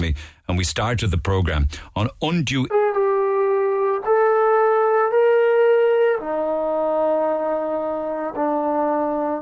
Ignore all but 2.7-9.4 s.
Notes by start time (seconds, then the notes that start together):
2.70 G#4
2.93 G4
4.05 A4
5.12 A#4
6.19 D#4
8.35 D4